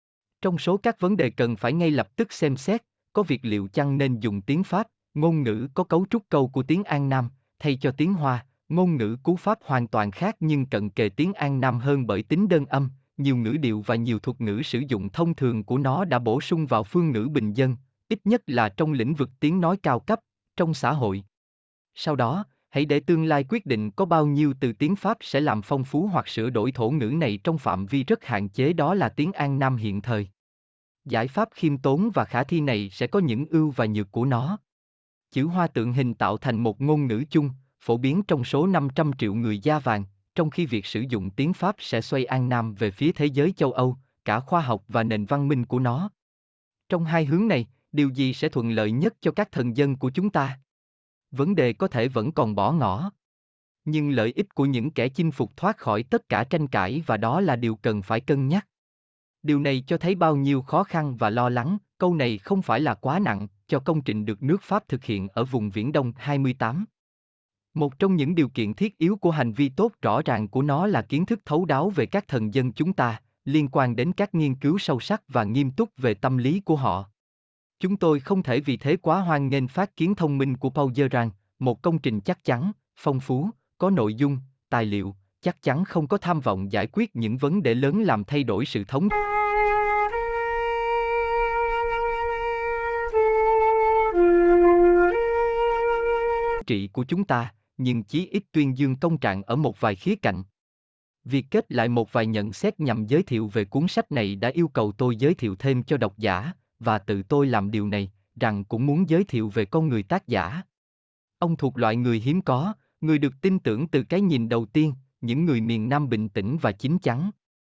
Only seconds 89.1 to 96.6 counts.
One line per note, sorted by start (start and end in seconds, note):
89.10 90.08 G#4
90.10 93.10 A#4
93.12 94.12 A4
94.12 95.11 F4
95.11 96.61 A#4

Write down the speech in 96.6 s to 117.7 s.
trị của chúng ta, nhưng chí ít tuyên dương công trạng ở một vài khía cạnh. Việc kết lại một vài nhận xét nhằm giới thiệu về cuốn sách này đã yêu cầu tôi giới thiệu thêm cho độc giả, và tự tôi làm điều này, rằng cũng muốn giới thiệu về con người tác giả. Ông thuộc loại người hiếm có, người được tin tưởng từ cái nhìn đầu tiên, những người miền Nam bình tĩnh và chín chắn.